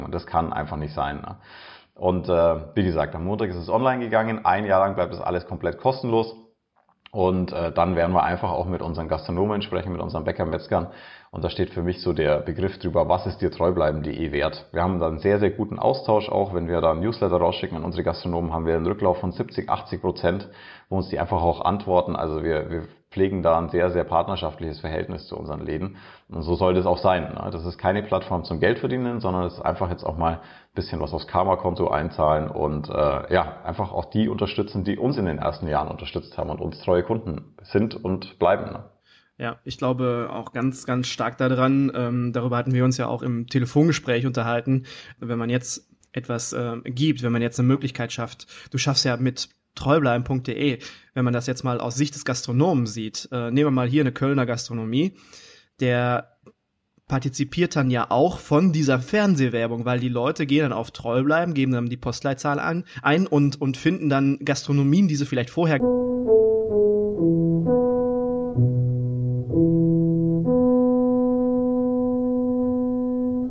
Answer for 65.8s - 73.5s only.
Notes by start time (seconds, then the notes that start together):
65.80 B3
66.26 A3
66.69 G#3
67.17 E3
67.65 B3
68.55 B2
69.52 E3
70.44 B3